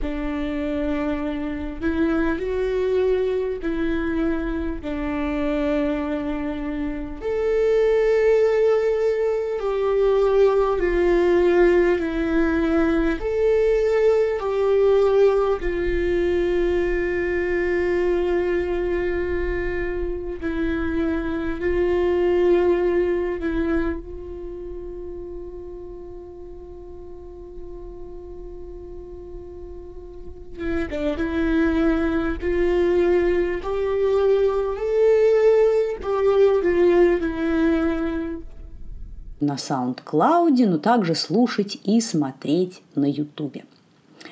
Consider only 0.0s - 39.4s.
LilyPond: \new Staff \with { instrumentName = "viola" } { \time 4/4 \tempo 4 = 50 d'4. e'8 fis'4 e'4 | d'2 a'2 | g'4 f'4 e'4 a'4 | g'4 f'2.~ |
f'4 e'4 f'4. e'8 | f'1~ | f'4. e'16 d'16 e'4 f'4 | g'4 a'4 g'8 f'8 e'4 | }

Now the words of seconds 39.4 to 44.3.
на SoundCloud, но также слушать и смотреть на YouTube.